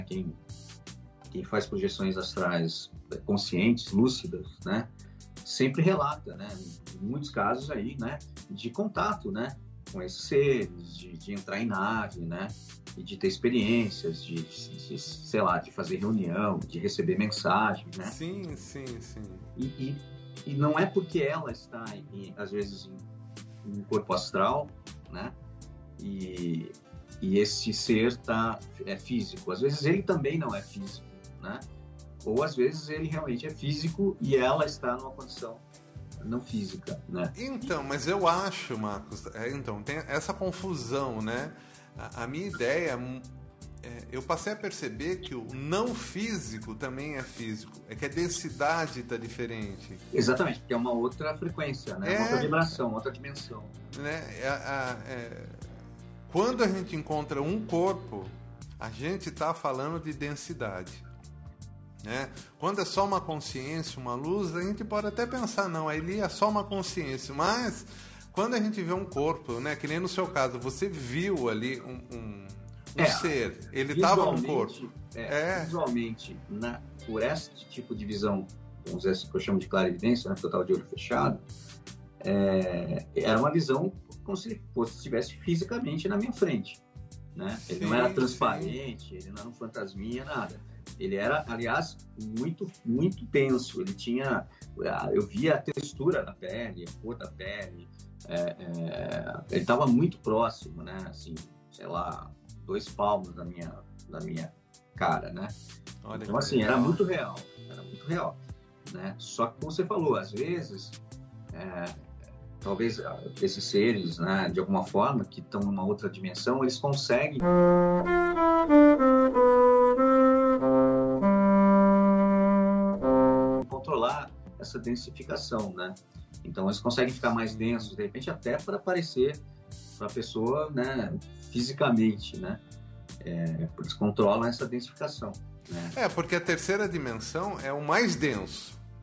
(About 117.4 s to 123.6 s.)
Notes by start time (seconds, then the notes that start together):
117.40 F3
118.04 F4
118.35 E4
118.67 D4
118.97 C4
119.33 B3
119.95 C4
120.58 C3
121.20 G3
123.00 C3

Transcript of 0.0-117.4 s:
Quem quem faz projeções astrais conscientes, lúcidas, né, sempre relata, né, em muitos casos aí, né, de contato, né, com esses seres, de, de entrar em nave, né, e de ter experiências, de, de, sei lá, de fazer reunião, de receber mensagem, né? Sim, sim, sim. E, e, e não é porque ela está, em, às vezes, em, em um corpo astral, né? E, e esse ser tá, é físico. Às vezes ele também não é físico né? Ou às vezes ele realmente é físico e ela está numa condição não física, né? Então, mas eu acho, Marcos, é, então tem essa confusão, né? A, a minha ideia é, eu passei a perceber que o não físico também é físico. É que a densidade está diferente. Exatamente, porque é uma outra frequência, né? É, uma outra vibração, outra dimensão. Né? É, é, quando a gente encontra um corpo, a gente está falando de densidade. Né? Quando é só uma consciência, uma luz, a gente pode até pensar, não, ali é só uma consciência, mas quando a gente vê um corpo, né, que nem no seu caso, você viu ali um, um, um é, ser, ele estava no corpo. É, é. Visualmente, na, por este tipo de visão, vamos dizer assim, que eu chamo de clarividência, né, porque eu estava de olho fechado, é, era uma visão como se fosse, estivesse fisicamente na minha frente. Né? Ele sim, não era transparente, sim. ele não era um fantasminha, nada Ele era, aliás, muito, muito tenso. Ele tinha, eu via a textura da pele, a cor da pele. É, é, ele estava muito próximo, né? Assim, sei lá, dois palmos da minha, da minha cara, né? Olha então, assim, legal. era muito real, era muito real, né? Só que, como você falou, às vezes, é, talvez ah, esses seres, né, de alguma forma, que estão numa outra dimensão, eles conseguem